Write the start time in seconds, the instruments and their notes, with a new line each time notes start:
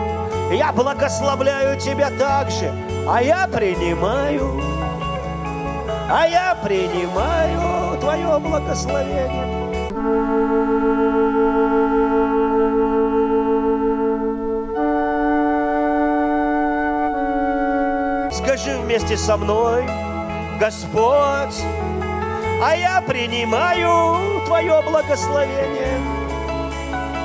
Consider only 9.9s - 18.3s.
9.90 bassoon A3, clarinet C#4, oboe A4, flute E5
14.72 clarinet D4, bassoon D4, flute F#5
17.11 bassoon C#4